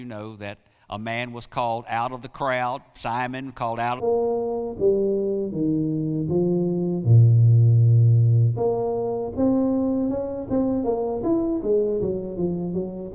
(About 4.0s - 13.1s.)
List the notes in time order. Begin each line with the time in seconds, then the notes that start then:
4.00 A#3
4.78 G3
5.52 D#3
6.29 F3
7.04 A#2
8.56 A#3
9.36 C4
10.09 C#4
10.49 C4
10.84 A#3
11.23 E4
11.63 G#3
12.01 F#3
12.37 F3
12.73 F#3